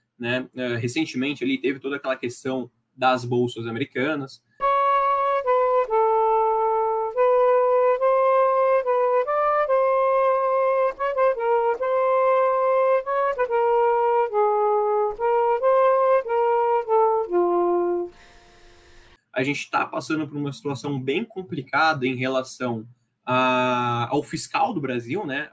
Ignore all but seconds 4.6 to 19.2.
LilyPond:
\new Staff \with { instrumentName = "saxophone" } { \time 4/4 \tempo 4 = 142 cis''2 b'4 a'4~ | a'2 b'2 | c''2 b'4 d''4 | c''2. cis''8 c''8 |
ais'4 c''2. | cis''8. b'16 ais'2 gis'4~ | gis'4 ais'4 c''4. ais'8~ | ais'4 a'4 f'2 | }